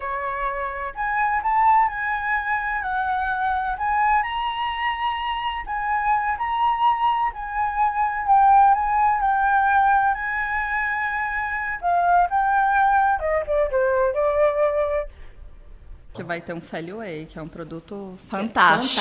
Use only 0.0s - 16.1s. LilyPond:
\new Staff \with { instrumentName = "flute" } { \time 4/4 \tempo 4 = 127 cis''2 gis''4 a''4 | gis''2 fis''2 | gis''4 ais''2. | gis''4. ais''2 gis''8~ |
gis''4. g''4 gis''4 g''8~ | g''4. gis''2~ gis''8~ | gis''4 f''4 g''2 | dis''8 d''8 c''4 d''2 | }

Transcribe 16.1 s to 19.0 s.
Que vai ter um Feliway, que é um produto fantástico.